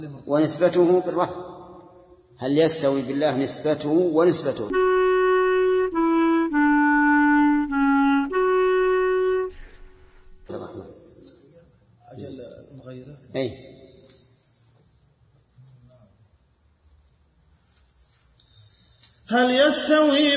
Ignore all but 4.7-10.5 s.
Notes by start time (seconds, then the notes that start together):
4.70 F#4
5.91 E4
6.49 D4
7.67 C#4
8.30 F#4